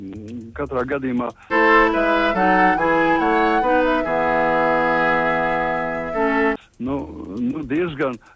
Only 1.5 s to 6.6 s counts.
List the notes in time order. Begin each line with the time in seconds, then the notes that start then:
1.50 A3 E4 A4 C5
1.92 G#3 B4 E5
2.34 F#3 D#4 A4 F#5
2.75 E3 E4 G#4 G#5
3.19 A3 C#5 F#5
3.61 B3 D#4 B4
3.84 E5
4.04 E3 B3 G#4
6.13 A3 C#4 A4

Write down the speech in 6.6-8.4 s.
nu, nu diezgan